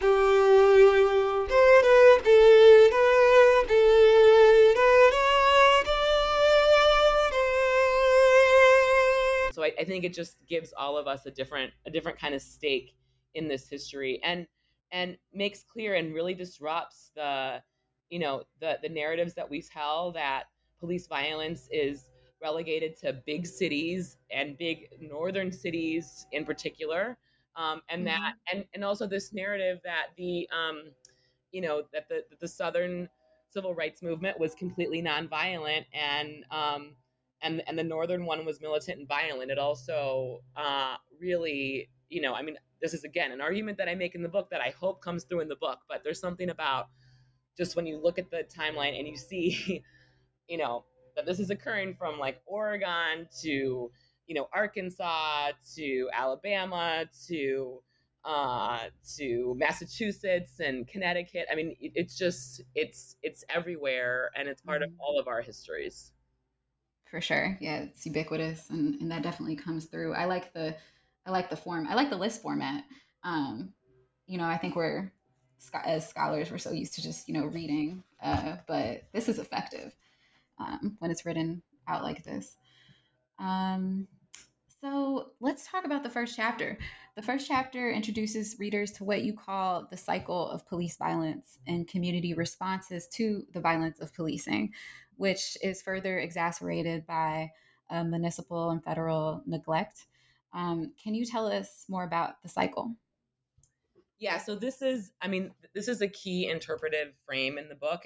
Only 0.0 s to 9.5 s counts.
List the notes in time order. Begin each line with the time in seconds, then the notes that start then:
0.01 G4
1.49 C5
1.82 B4
2.25 A4
2.91 B4
3.68 A4
4.75 B4
5.11 C#5
5.85 D5
7.31 C5